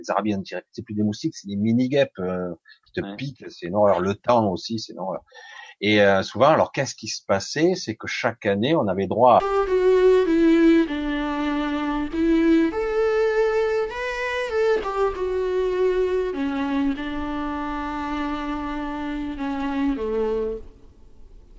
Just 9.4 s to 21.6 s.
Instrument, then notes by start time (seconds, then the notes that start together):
viola
9.40 G4
9.67 F#4
10.26 E4
10.87 D4
12.13 E4
12.71 A4
13.90 B4
14.49 A4
14.83 G4
15.15 F#4
16.33 C#4
16.96 D4
19.37 C#4
19.96 A3